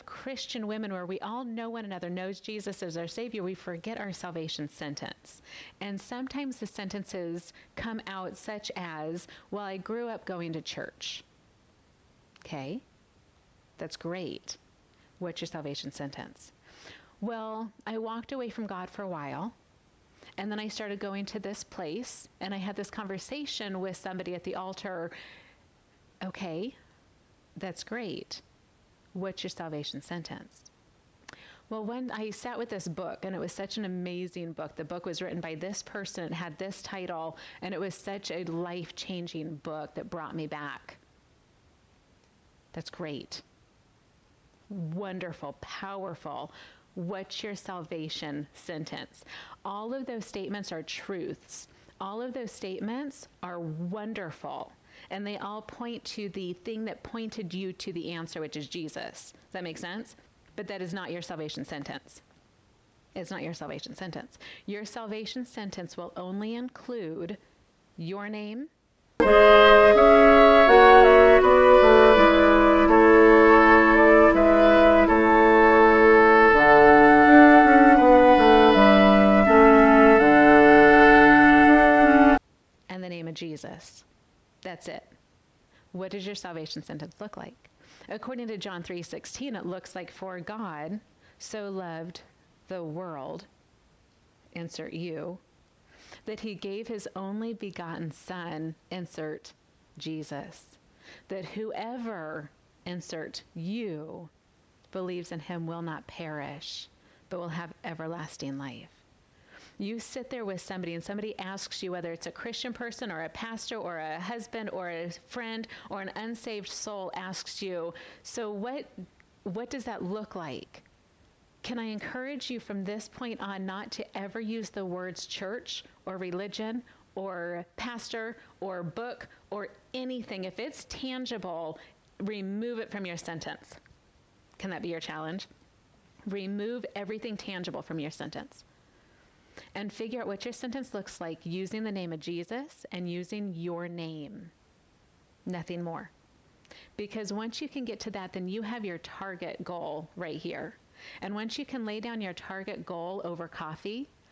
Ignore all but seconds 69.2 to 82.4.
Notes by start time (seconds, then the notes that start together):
69.20 G#3 G#4 C5 D#5
69.94 C#4 C#5 E5
70.66 A#3 F#4 F#5
71.03 E5
71.41 B3 B4 D5
71.81 A3
72.14 G#3 E4
72.87 A3 A4 C#5
73.96 D5
74.33 G#3 B4 E5
75.07 A3 A4 C#5
76.52 D3 D4 F#5
77.26 D4
77.64 C#4
77.96 B3 B4
78.37 A3
78.73 G3 E5
79.45 A3 C#4 A4
80.18 D3 D4 F#5
81.66 D4
82.01 C#4